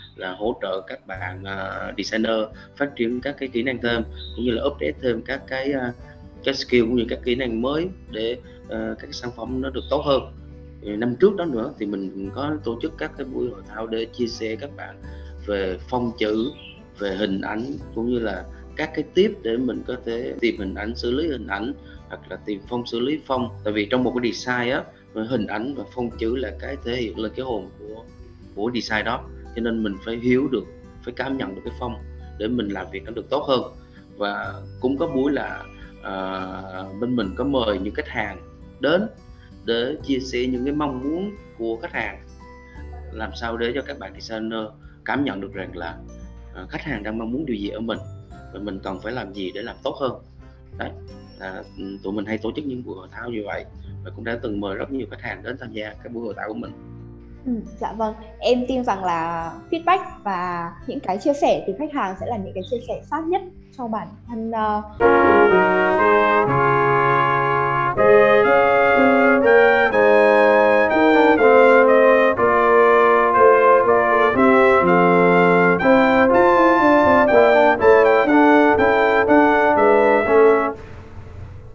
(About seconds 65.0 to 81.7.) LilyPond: <<
  \new Staff \with { instrumentName = "trumpet" } { \time 4/4 \tempo 4 = 122 ais'2 c''4 cis''4~ | cis''2 dis''4 f''4~ | f''4 g''4 gis''2 | g''4 f''4 dis''4 d''4~ |
d''4 c''4 d''4 e''4 | f''2 g''4 a''4~ | a''4 g''4 a''8 g''8 fis''4 | g''4 fis''4 e''2 | }
  \new Staff \with { instrumentName = "horn" } { \time 4/4 f'4 fis'4 gis'2~ | gis'2 c''4 cis''4~ | cis''2 c''2 | ais'4 c''2 ais'4~ |
ais'4 c''4 ais'8 a'8 g'4 | a'2 c''2 | d''2 cis''4 a'4~ | a'2 b'4 a'4 | }
  \new Staff \with { instrumentName = "trombone" } { \time 4/4 cis'4 dis'2 f'4~ | f'2 gis'2~ | gis'4 ais'4 dis'2~ | dis'8 d'8 c'2 f'4~ |
f'2. c'4~ | c'2 e'4 f'4~ | f'4 e'8 d'8 e'4 d'4 | e'4 d'2 cis'4 | }
  \new Staff \with { instrumentName = "tuba" } { \time 4/4 ais8 gis8 fis4 gis4 cis4~ | cis2 gis4 cis'4 | c'4 ais4 gis2 | dis'4 a2 ais4~ |
ais4 a4 ais4 c'4 | f2 c'4 f'8 e'8 | d'8 c'8 ais4 a4 d'4 | cis'4 d'4 gis4 a4 | }
>>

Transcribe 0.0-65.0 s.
là hỗ trợ các bạn uh, designer phát triển các cái kỹ năng thêm cũng như là update thêm các cái uh, cái skill cũng như các kỹ năng mới để uh, các sản phẩm nó được tốt hơn. Năm trước đó nữa thì mình có tổ chức các cái buổi hội thảo để chia sẻ các bạn về phong chữ về hình ảnh cũng như là các cái tiếp để mình có thể tìm hình ảnh xử lý hình ảnh hoặc là tìm phong xử lý phong. Tại vì trong một cái design á hình ảnh và phong chữ là cái thể hiện lên cái hồn của của design đó. Cho nên mình phải hiểu được phải cảm nhận được cái phong để mình làm việc nó được tốt hơn. Và cũng có buổi là à, bên mình có mời những khách hàng đến để chia sẻ những cái mong muốn của khách hàng. Làm sao để cho các bạn designer cảm nhận được rằng là à, khách hàng đang mong muốn điều gì ở mình và mình cần phải làm gì để làm tốt hơn. Đấy là ừ, tụi mình hay tổ chức những buổi hội thảo như vậy và cũng đã từng mời rất nhiều khách hàng đến tham gia các buổi hội thảo của mình. Ừ, dạ vâng, em tin rằng là feedback và những cái chia sẻ từ khách hàng sẽ là những cái chia sẻ sát nhất cho bản thân uh,